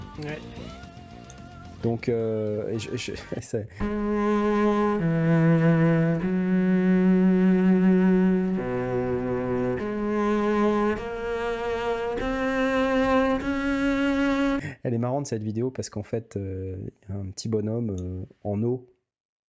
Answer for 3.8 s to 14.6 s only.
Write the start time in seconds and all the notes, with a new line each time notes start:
3.80 G#3
4.99 E3
6.22 F#3
8.57 B2
9.79 G#3
10.97 A#3
12.20 C4
13.40 C#4